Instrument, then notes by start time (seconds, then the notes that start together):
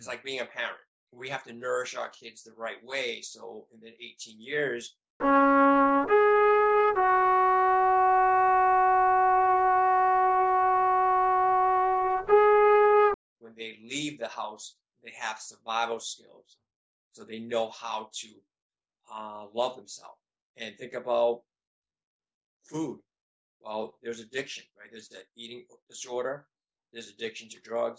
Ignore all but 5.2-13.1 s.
trombone
5.21 C#4
6.08 G#4
6.95 F#4
12.28 G#4